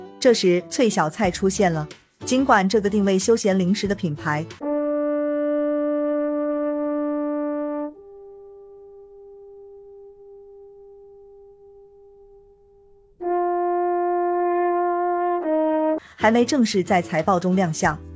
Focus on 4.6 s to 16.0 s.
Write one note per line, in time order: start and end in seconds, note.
4.61 7.93 D4
7.93 13.21 G4
13.21 15.42 F4
15.42 15.97 D#4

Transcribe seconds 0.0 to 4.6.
这时，脆小菜出现了。尽管这个定位休闲零食的品牌